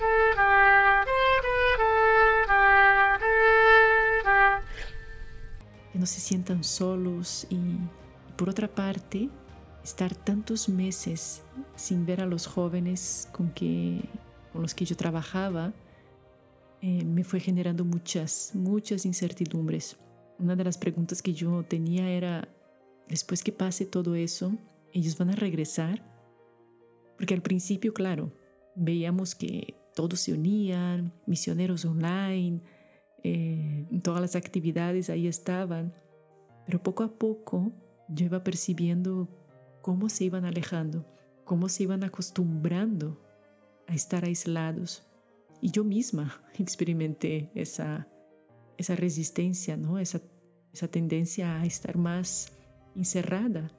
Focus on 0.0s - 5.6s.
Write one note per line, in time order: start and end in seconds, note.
0.00 0.35 A4
0.35 1.06 G4
1.06 1.41 C5
1.42 1.77 B4
1.77 2.47 A4
2.47 3.18 G4
3.20 4.24 A4
4.24 4.59 G4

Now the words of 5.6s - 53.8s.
que no se sientan solos y, por otra parte, estar tantos meses sin ver a los jóvenes con, que, con los que yo trabajaba eh, me fue generando muchas, muchas incertidumbres. Una de las preguntas que yo tenía era, después que pase todo eso, ¿ellos van a regresar? Porque al principio, claro, veíamos que todos se unían, misioneros online, eh, todas las actividades ahí estaban, pero poco a poco yo iba percibiendo cómo se iban alejando, cómo se iban acostumbrando a estar aislados. Y yo misma experimenté esa, esa resistencia, ¿no? esa, esa tendencia a estar más encerrada.